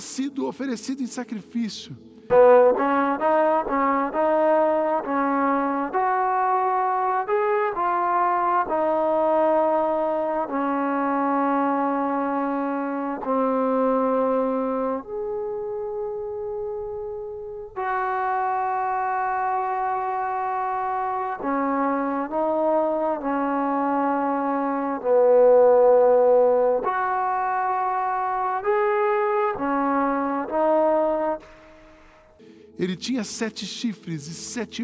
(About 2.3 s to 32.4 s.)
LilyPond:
\new Staff \with { instrumentName = "trombone" } { \time 4/4 \tempo 4 = 66 b8 cis'8 dis'8 cis'8 dis'4 cis'4 | fis'4. gis'8 f'4 dis'4~ | dis'4 cis'2. | c'2 gis'2~ |
gis'4 fis'2.~ | fis'4 cis'4 dis'4 cis'4~ | cis'4 b2 fis'4~ | fis'4 gis'4 cis'4 dis'4 | }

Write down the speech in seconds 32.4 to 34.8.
Ele tinha sete chifres e sete